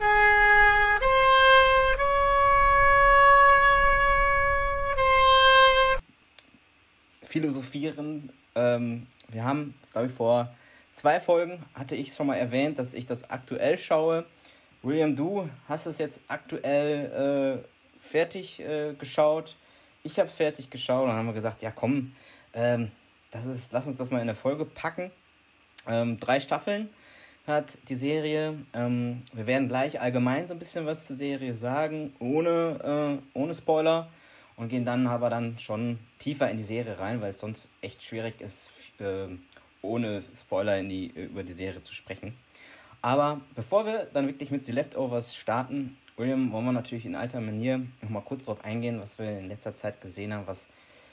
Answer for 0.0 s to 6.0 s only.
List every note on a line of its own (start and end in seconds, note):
0.00 1.00 G#4
1.00 1.97 C5
1.97 4.96 C#5
4.96 5.96 C5